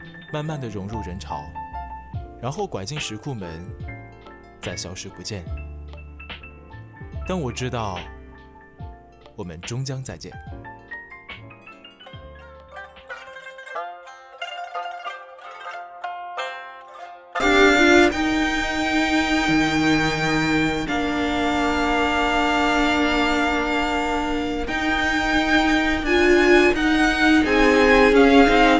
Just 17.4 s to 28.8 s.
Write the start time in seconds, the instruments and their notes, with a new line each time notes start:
17.40 cello D4, viola G4, violin A#4 F5
17.78 viola F4
18.11 viola D#4, cello D#4, violin G5
19.48 cello D#3
20.86 cello A#3, viola D4, violin F5
24.67 cello D#4, viola D#4, violin G5
26.02 cello D4, viola F4, violin G#5
26.73 cello D#4, viola D#4, violin F#5
27.43 cello C4, violin G#4 G#5
28.12 viola C#4, cello C#4, violin F5
28.46 cello C4, viola D#4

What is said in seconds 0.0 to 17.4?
慢慢的融入人潮，然后拐进石库门，再消失不见。但我知道，我们终将再见。